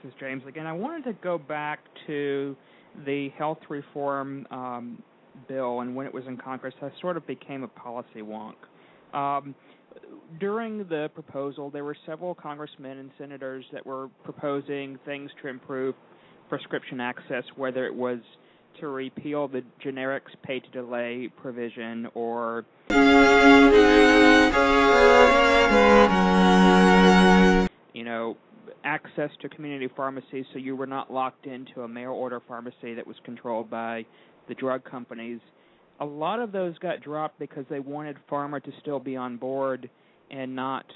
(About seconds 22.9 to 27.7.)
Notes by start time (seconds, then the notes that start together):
22.90 C#4 G#4 F5
23.70 C4 D#4 F#5
24.51 C#4 G#4 C#5 F5
24.91 B3
25.27 A#3 C#4
25.69 G#3 B4
26.08 F#3 A#4 F#5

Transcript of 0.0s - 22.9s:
is James again. I wanted to go back to the health reform um, bill and when it was in Congress. I sort of became a policy wonk. Um, during the proposal, there were several congressmen and senators that were proposing things to improve prescription access, whether it was to repeal the generics pay to delay provision or